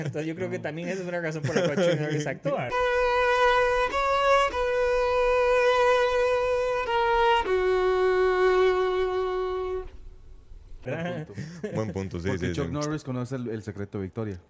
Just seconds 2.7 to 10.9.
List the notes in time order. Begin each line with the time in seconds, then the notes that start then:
2.70 B4
3.91 C#5
4.51 B4
6.86 A#4
7.45 F#4